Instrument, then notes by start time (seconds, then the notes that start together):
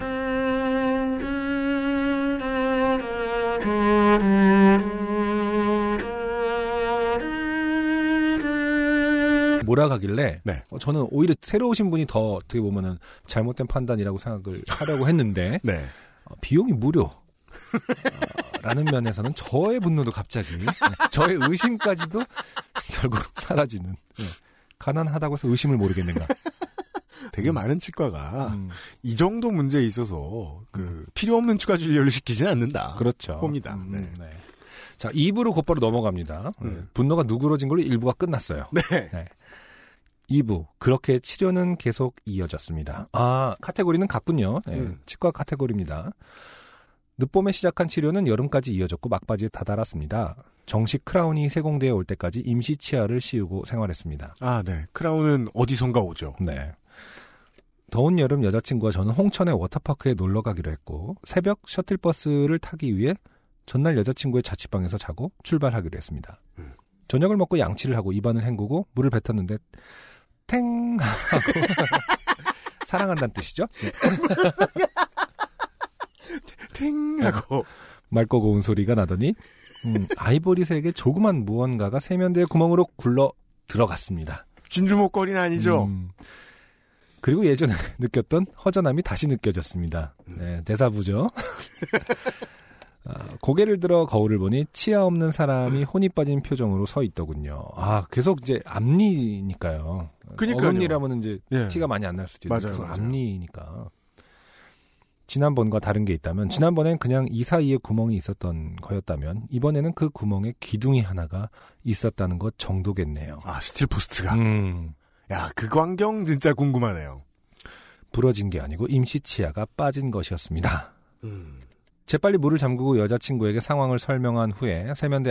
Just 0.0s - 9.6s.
cello
0.00 C4
1.22 C#4
2.39 C4
2.99 A#3
3.63 G#3
4.20 G3
4.79 G#3
6.00 A#3
7.20 D#4
8.41 D4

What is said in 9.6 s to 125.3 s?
몰아가길래 네. 어, 저는 오히려 새로 오신 분이 더 어떻게 보면은 잘못된 판단이라고 생각을 하려고 했는데 네. 어, 비용이 무료. 어, 라는 면에서는 저의 분노도 갑자기 네, 저의 의심까지도 결국 사라지는 네. 가난하다고 해서 의심을 모르겠는가 되게 많은 치과가 음, 이 정도 문제에 있어서 그 필요 없는 추가 진료를 시키진 않는다. 그렇죠 봅니다. 음, 네. 네. 자 2부로 곧바로 넘어갑니다 네, 음. 분노가 누그러진 걸로 1부가 끝났어요 네. 네. 2부 그렇게 치료는 계속 이어졌습니다. 아 카테고리는 같군요. 네, 음. 치과 카테고리입니다. 늦봄에 시작한 치료는 여름까지 이어졌고 막바지에 다다랐습니다. 정식 크라운이 세공돼 올 때까지 임시 치아를 씌우고 생활했습니다. 아, 네. 크라운은 어디선가 오죠. 네. 더운 여름 여자친구와 저는 홍천의 워터파크에 놀러 가기로 했고 새벽 셔틀버스를 타기 위해 전날 여자친구의 자취방에서 자고 출발하기로 했습니다. 음. 저녁을 먹고 양치를 하고 입안을 헹구고 물을 뱉었는데 탱 하고 사랑한다는 뜻이죠. 네. 탱 하고 맑고 고운 소리가 나더니 음, 아이보리색의 조그만 무언가가 세면대의 구멍으로 굴러 들어갔습니다. 진주 목걸이는 아니죠. 음. 그리고 예전에 느꼈던 허전함이 다시 느껴졌습니다. 네, 대사부죠. 아, 고개를 들어 거울을 보니 치아 없는 사람이 혼이 빠진 표정으로 서 있더군요. 아, 계속 이제 앞니니까요. 그니까요. 어금니라면 이제 예. 티가 많이 안날 수도 있는데 맞아요, 계속 맞아요. 앞니니까. 지난번과 다른 게 있다면 지난번엔 그냥 이 사이에 구멍이 있었던 거였다면 이번에는 그 구멍에 기둥이 하나가 있었다는 것 정도겠네요. 아, steel post가. 음. 야, 그 광경 진짜 궁금하네요. 부러진 게 아니고 임시 치아가 빠진 것이었습니다. 음. 재빨리 물을 잠그고 여자친구에게 상황을 설명한 후에 세면대